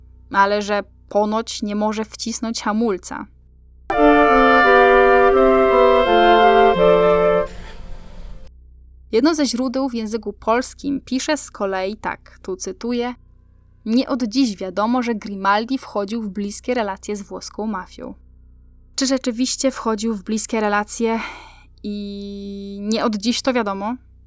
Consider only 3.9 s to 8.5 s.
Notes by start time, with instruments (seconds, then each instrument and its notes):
3.90 clarinet A4, oboe D5, flute F5
3.97 bassoon D4
4.28 bassoon C4
4.62 bassoon B3, clarinet G4
5.31 bassoon C4, oboe C5, flute E5
5.69 bassoon B3
6.04 bassoon A3, clarinet F4, flute F5
6.40 clarinet G4
6.74 bassoon F3, clarinet A4, flute D5